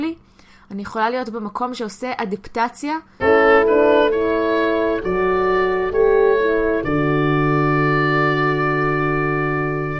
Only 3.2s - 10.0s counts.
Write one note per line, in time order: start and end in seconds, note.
3.20 5.00 A3
3.20 3.65 C#4
3.20 4.07 E4
3.20 3.65 A4
3.67 4.11 D4
3.67 4.11 B4
4.07 5.00 E4
4.07 9.97 A4
4.07 5.02 C#5
5.00 5.91 F#3
5.00 5.91 F#4
5.00 5.93 D5
5.91 6.82 A3
5.91 6.37 G4
5.91 6.83 C#5
6.40 6.85 E4
6.83 9.99 D3
6.83 9.99 F#4
6.83 9.99 D5